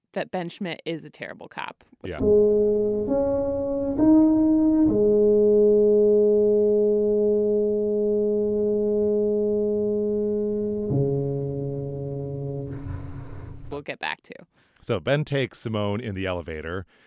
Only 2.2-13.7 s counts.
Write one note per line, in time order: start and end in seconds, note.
2.20 3.07 G#3
3.07 3.96 C#4
3.97 4.87 D#4
4.87 10.90 G#3
10.90 12.69 C#3